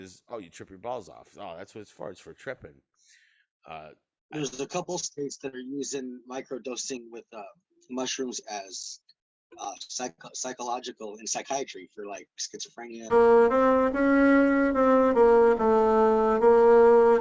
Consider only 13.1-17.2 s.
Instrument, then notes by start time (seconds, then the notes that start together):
bassoon
13.10 A#3
13.49 C4
13.93 C#4
14.74 C4
15.14 A#3
15.58 A3
16.40 A#3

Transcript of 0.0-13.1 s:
is oh you trip your balls off oh that's what it's for it's for tripping uh There's a couple states that are using microdosing with uh, mushrooms as uh, psych- psychological in psychiatry for like schizophrenia